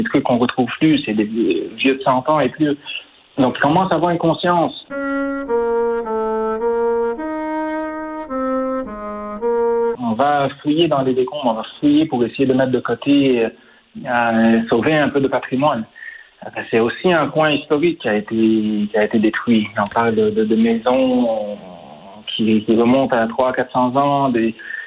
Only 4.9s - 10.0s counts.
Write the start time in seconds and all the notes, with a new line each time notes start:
4.90 C#4
5.47 A#3
6.04 A3
6.59 A#3
7.16 D#4
8.28 C4
8.85 G#3
9.40 A#3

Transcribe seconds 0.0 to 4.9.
trucs qu'on retrouve plus, c'est des vieux de 100 ans et plus. Donc, il commence à avoir une conscience.